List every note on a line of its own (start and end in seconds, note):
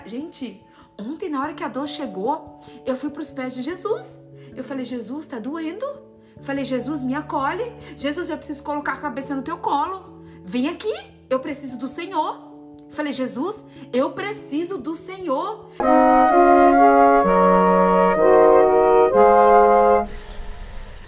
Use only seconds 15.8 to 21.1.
15.80 16.27 C4
15.80 16.29 D#4
15.80 16.74 D#5
15.80 16.31 F#5
16.29 17.22 C#4
16.29 16.76 F4
16.29 17.25 F5
16.76 17.23 G#4
16.76 18.16 C#5
17.23 18.15 F#3
17.23 18.17 A#4
17.23 19.12 D#5
18.15 19.09 D#3
18.15 19.11 F#4
18.15 18.64 C5
18.64 19.09 A#4
19.09 20.07 G#3
19.09 20.05 G#4
19.09 20.03 C5
19.09 20.06 F5